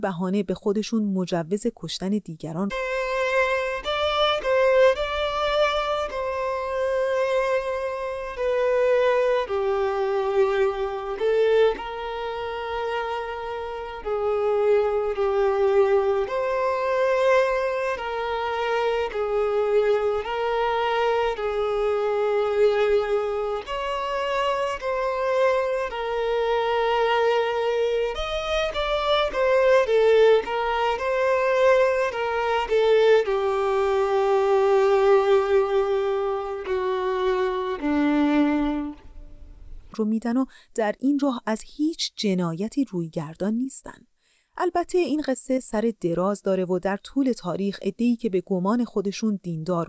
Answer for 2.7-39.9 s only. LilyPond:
\new Staff \with { instrumentName = "violin" } { \time 4/4 \tempo 4 = 53 c''4 d''8 c''8 d''4 c''4~ | c''4 b'4 g'4. a'8 | ais'2 gis'4 g'4 | c''4. ais'4 gis'4 ais'8~ |
ais'8 gis'2 cis''4 c''8~ | c''8 ais'2 dis''8 d''8 c''8 | a'8 ais'8 c''4 ais'8 a'8 g'4~ | g'2 fis'4 d'4 | }